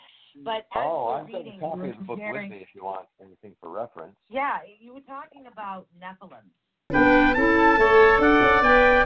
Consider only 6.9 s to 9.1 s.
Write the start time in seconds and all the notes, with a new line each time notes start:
6.90 B3 D4 B4 G5
7.34 C#4 E4 A4 A5
7.77 A3 A4 C#5
8.18 D4 D5 F#5
8.41 C#4
8.61 B3 B4 G5